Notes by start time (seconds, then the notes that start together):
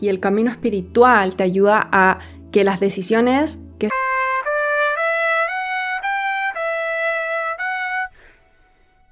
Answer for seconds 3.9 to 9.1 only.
3.90 C5
4.45 D5
4.96 E5
5.48 F#5
6.02 G5
6.54 E5
7.58 F#5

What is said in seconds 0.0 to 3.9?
y el camino espiritual te ayuda a que las decisiones que